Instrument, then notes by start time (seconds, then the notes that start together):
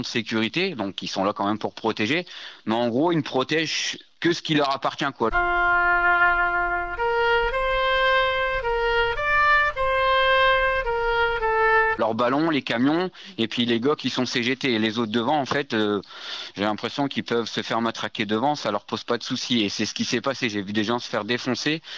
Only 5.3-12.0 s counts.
oboe
5.31 F4
6.97 A#4
7.52 C5
8.63 A#4
9.16 D5
9.76 C5
10.84 A#4
11.40 A4